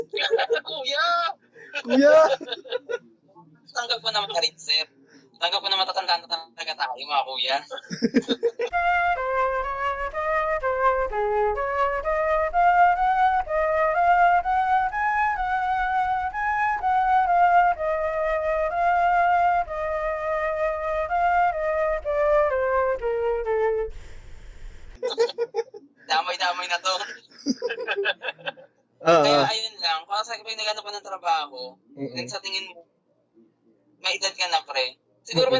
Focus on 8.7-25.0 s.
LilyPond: \new Staff \with { instrumentName = "flute" } { \time 4/4 \tempo 4 = 126 f''4 c''4 cis''4 dis''4 | c''4 gis'4 cis''4 dis''4 | f''4 fis''4 dis''4 f''4 | fis''4 gis''4 fis''2 |
gis''4 fis''4 f''4 dis''4~ | dis''4 f''2 dis''4~ | dis''2 f''4 dis''4 | d''4 c''4 ais'4 a'4 | }